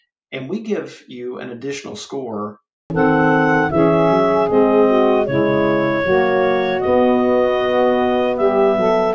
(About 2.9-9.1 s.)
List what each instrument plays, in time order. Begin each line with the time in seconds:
2.90 tuba D#3, saxophone C4 A4, clarinet F#5
3.70 tuba E3, saxophone C#4 G#4, clarinet E5
4.10 tuba F#3
4.47 tuba G#3, saxophone C4, clarinet D#5
4.87 saxophone F#4
5.24 tuba C#3, saxophone G#3 E4, clarinet C#5
6.03 tuba F#3, saxophone A#3 F#4
6.80 saxophone B3, tuba B3, clarinet D#5
8.36 tuba G3, saxophone G4, clarinet E5
8.77 tuba F#3, saxophone A4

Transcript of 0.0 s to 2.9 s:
And we give you an additional score